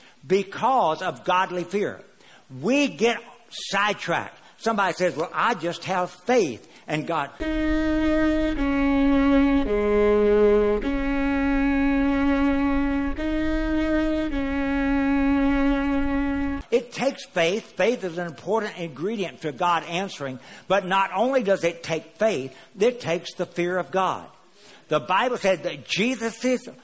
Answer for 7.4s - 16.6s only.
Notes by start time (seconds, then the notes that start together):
7.40 D#4
8.56 C#4
9.66 G#3
10.82 C#4
13.17 D#4
14.30 C#4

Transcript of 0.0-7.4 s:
because of godly fear. We get sidetracked. Somebody says, well, I just have faith and God.